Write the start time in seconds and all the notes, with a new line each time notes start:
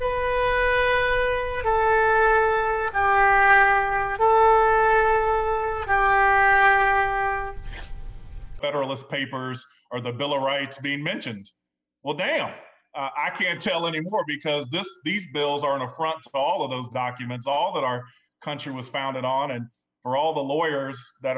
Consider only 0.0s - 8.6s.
0.00 B4
1.64 A4
2.93 G4
4.18 A4
5.87 G4